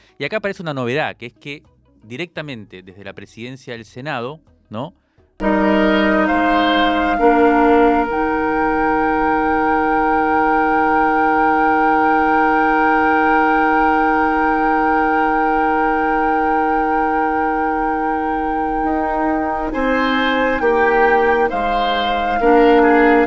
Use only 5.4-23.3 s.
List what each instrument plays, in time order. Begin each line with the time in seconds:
5.40 bassoon G3, clarinet D#4, oboe A#4, flute D#5
6.26 bassoon G#3, oboe C5, flute F5
7.17 bassoon A#3, clarinet D4, oboe A#4
8.07 bassoon D#3, clarinet D#4, flute G5
18.82 bassoon D#4
19.71 bassoon C4, oboe C5, flute G#5
20.59 bassoon A#3, oboe G4, flute G5
21.49 bassoon G#3, oboe C5, flute F5
22.40 bassoon A#3, clarinet D4, oboe A#4
22.82 oboe G#4